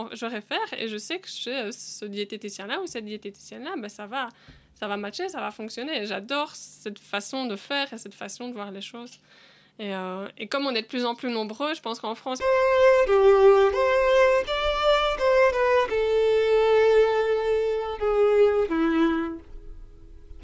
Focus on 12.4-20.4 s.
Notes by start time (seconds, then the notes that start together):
12.40 C5
13.06 G4
13.73 C5
14.47 D5
15.18 C5
15.53 B4
15.89 A4
17.98 G#4
18.69 E4